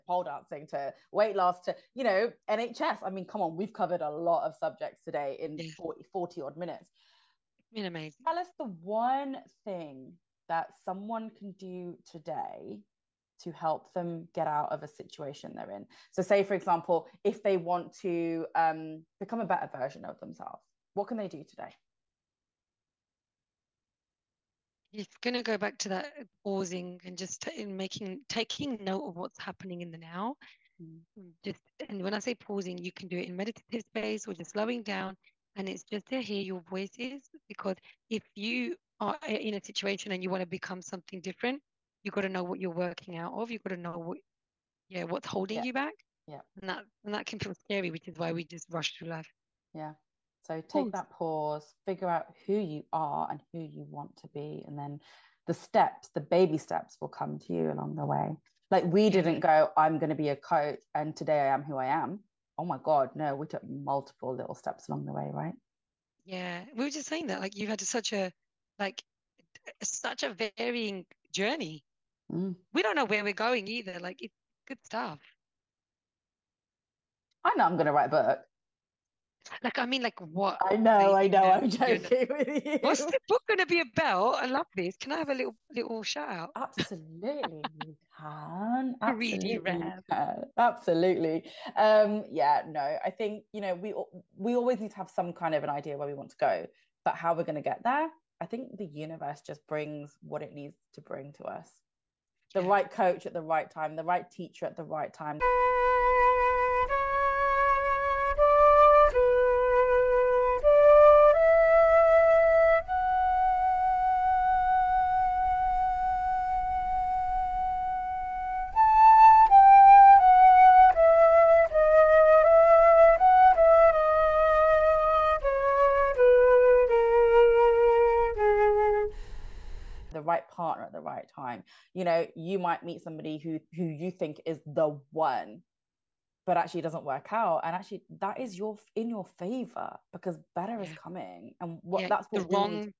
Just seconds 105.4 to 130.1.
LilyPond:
\new Staff \with { instrumentName = "flute" } { \time 4/4 \tempo 4 = 81 b'2 cis''2 | d''4 b'2 d''4 | e''2 fis''2~ | fis''1~ |
fis''2 a''4 g''4 | fis''4 e''4 dis''4 e''4 | fis''8 e''8 dis''2 cis''4 | b'4 ais'2 gis'4 | }